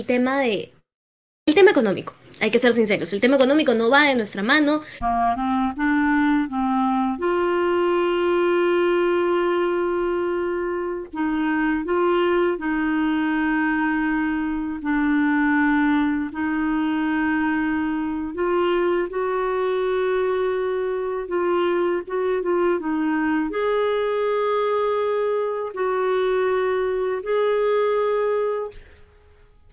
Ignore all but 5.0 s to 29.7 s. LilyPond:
\new Staff \with { instrumentName = "clarinet" } { \time 4/4 \tempo 4 = 81 ais8 c'8 d'4 c'4 f'4~ | f'1~ | f'16 dis'4 f'4 dis'4.~ dis'16~ | dis'4~ dis'16 d'2 dis'8.~ |
dis'2 f'4 fis'4~ | fis'2 f'4 fis'8 f'8 | dis'4 gis'2. | fis'2 gis'2 | }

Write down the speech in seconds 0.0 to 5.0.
tema de... El tema económico. Hay que ser sinceros, el tema económico no va de nuestra mano,